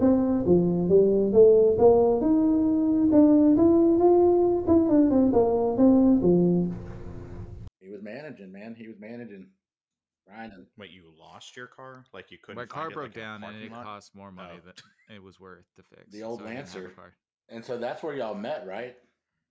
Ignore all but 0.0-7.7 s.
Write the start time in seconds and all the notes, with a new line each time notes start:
0.00 C4
0.45 F3
0.88 G3
1.33 A3
1.78 A#3
2.20 D#4
3.12 D4
3.57 E4
3.98 F4
4.67 E4
4.89 D4
5.10 C4
5.32 A#3
5.77 C4
6.22 F3